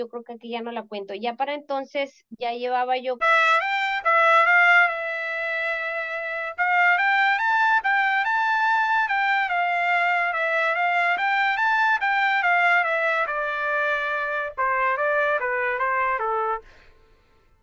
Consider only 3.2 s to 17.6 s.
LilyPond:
\new Staff \with { instrumentName = "trumpet" } { \time 4/4 \tempo 4 = 143 e''4 g''4 e''4 f''4 | e''1 | f''4 g''4 a''4 g''4 | a''2 g''4 f''4~ |
f''4 e''4 f''4 g''4 | a''4 g''4 f''4 e''4 | d''2. c''4 | d''4 b'4 c''4 a'4 | }